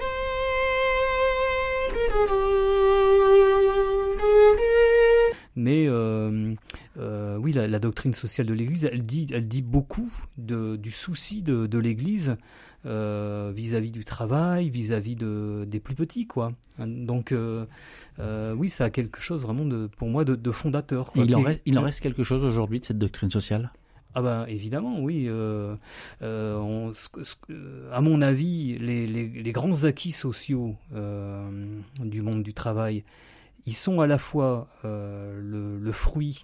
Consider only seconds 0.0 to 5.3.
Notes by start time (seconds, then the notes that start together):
0.00 C5
1.94 A#4
2.10 G#4
2.28 G4
4.19 G#4
4.57 A#4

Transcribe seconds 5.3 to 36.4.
Mais euh, oui, la, la, doctrine sociale de l'Église, elle dit, elle dit beaucoup de, du souci de, de l'Église euh, vis-à-vis du travail, vis-à-vis de des plus petits, quoi. Donc euh, euh, oui, ça a quelque chose vraiment de, pour moi, de, de fondateur. il, en reste, il en reste quelque chose aujourd'hui de cette doctrine sociale? Ah ben évidemment, oui. Euh, on, à mon avis, les, les, les grands acquis sociaux du monde du travail, ils sont à la fois le, le, fruit